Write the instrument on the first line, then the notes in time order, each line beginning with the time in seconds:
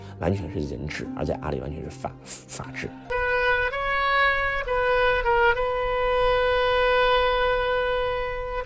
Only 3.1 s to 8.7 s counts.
oboe
3.10 B4
3.71 C#5
4.66 B4
5.24 A#4
5.54 B4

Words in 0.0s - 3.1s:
完全是人治，而在阿里完全是法法治。